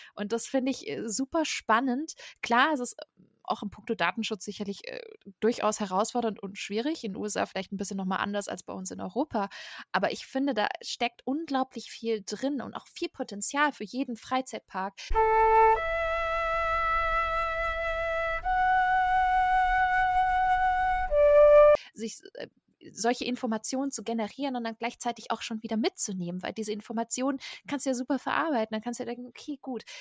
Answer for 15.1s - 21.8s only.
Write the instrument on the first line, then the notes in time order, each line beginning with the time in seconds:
flute
15.13 A4
15.75 E5
18.42 F#5
21.09 D5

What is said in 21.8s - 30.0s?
sich äh, solche Informationen zu generieren und dann gleichzeitig auch schon wieder mitzunehmen, weil diese Informationen kannst du ja super verarbeiten. Dann kannst du ja denken, okay, gut,